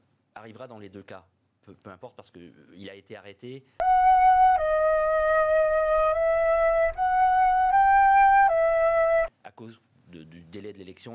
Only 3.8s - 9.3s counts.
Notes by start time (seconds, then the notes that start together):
3.80 F#5
4.57 D#5
6.13 E5
6.95 F#5
7.71 G5
8.48 E5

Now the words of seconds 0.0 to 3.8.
arrivera dans les deux cas. Peu, peu importe, parce qu'il a été arrêté